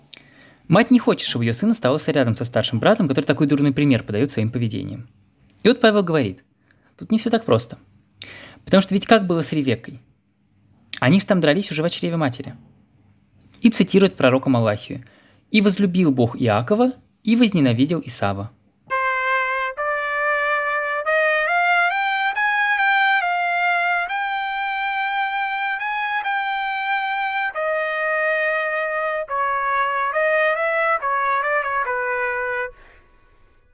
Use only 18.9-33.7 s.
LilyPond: \new Staff \with { instrumentName = "trumpet" } { \time 4/4 \tempo 4 = 139 c''2 d''2~ | d''4 dis''4 f''4 g''4 | gis''4 g''4 f''2 | g''1 |
gis''4 g''2. | dis''1 | cis''2 dis''4 e''4 | cis''4 d''8 cis''8 b'2 | }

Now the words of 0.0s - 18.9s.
Мать не хочет, чтобы ее сын оставался рядом со старшим братом, который такой дурный пример подает своим поведением. И вот Павел говорит, тут не все так просто. Потому что ведь как было с Ревеккой? Они же там дрались уже в чреве матери. И цитирует пророка Малахию. «И возлюбил Бог Иакова, и возненавидел Исава».